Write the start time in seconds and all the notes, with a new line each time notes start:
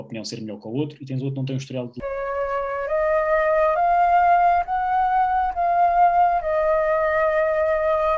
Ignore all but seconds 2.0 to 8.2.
2.00 C#5
2.87 D#5
3.75 F5
4.65 F#5
5.54 F5
6.42 D#5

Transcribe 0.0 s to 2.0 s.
opinião, ser melhor que o outro, e tens outro que não tem um historial de